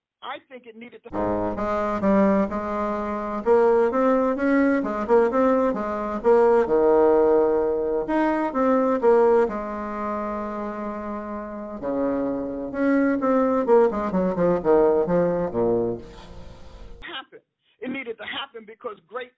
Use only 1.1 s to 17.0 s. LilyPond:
\new Staff \with { instrumentName = "bassoon" } { \time 4/4 \tempo 4 = 129 gis,4 gis4 g4 gis4~ | gis4 ais4 c'4 cis'4 | gis8 ais8 c'4 gis4 ais4 | dis2. dis'4 |
c'4 ais4 gis2~ | gis2. cis4~ | cis4 cis'4 c'4 ais8 gis8 | fis8 f8 dis4 f4 ais,4 | }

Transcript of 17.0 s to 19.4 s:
happen. It needed to happen because great